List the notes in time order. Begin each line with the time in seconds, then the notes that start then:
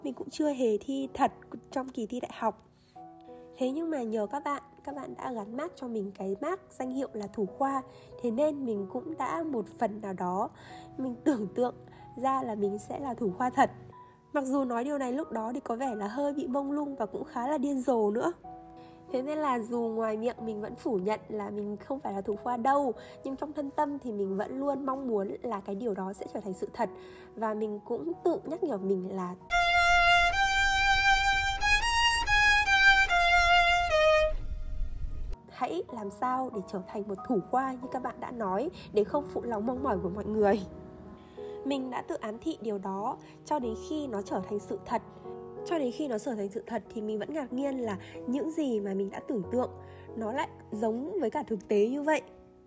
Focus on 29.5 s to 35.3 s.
29.50 F5
30.32 G5
31.61 G#5
31.81 A#5
32.26 G#5
32.65 G5
33.09 F5
33.89 D#5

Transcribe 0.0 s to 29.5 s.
mình cũng chưa hề thi thật trong kỳ thi đại học. Thế nhưng mà nhờ các bạn, các bạn đã gắn mác cho mình cái mác danh hiệu là thủ khoa. Thế nên mình cũng đã một phần nào đó Mình tưởng tượng ra là mình sẽ là thủ khoa thật. Mặc dù nói điều này lúc đó thì có vẻ là hơi bị mông lung và cũng khá là điên rồ nữa. Thế nên là dù ngoài miệng mình vẫn phủ nhận là mình không phải là thủ khoa đâu, Nhưng trong thân tâm thì mình vẫn luôn mong muốn là cái điều đó sẽ trở thành sự thật. Và mình cũng tự nhắc nhở mình là